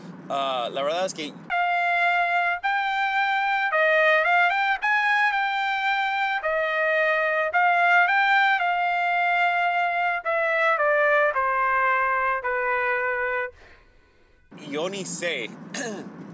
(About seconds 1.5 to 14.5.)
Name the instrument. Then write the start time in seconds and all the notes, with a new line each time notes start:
trumpet
1.50 F5
2.63 G5
3.71 D#5
4.24 F5
4.50 G5
4.81 G#5
5.32 G5
6.42 D#5
7.53 F5
8.07 G5
8.59 F5
10.24 E5
10.78 D5
11.34 C5
12.42 B4